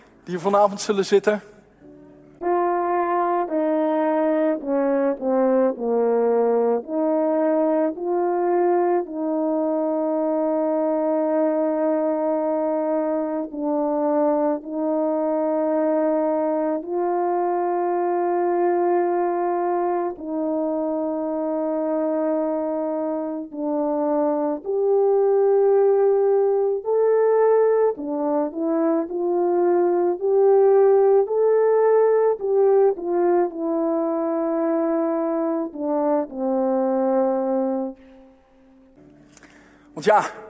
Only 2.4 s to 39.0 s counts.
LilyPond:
\new Staff \with { instrumentName = "horn" } { \time 4/4 \tempo 4 = 54 f'4 dis'4 cis'8 c'8 ais4 | dis'4 f'4 dis'2~ | dis'2 d'4 dis'4~ | dis'4 f'2. |
dis'2. d'4 | g'2 a'4 d'8 e'8 | f'4 g'4 a'4 g'8 f'8 | e'2 d'8 c'4. | }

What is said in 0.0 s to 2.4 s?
hier vanavond zullen zitten.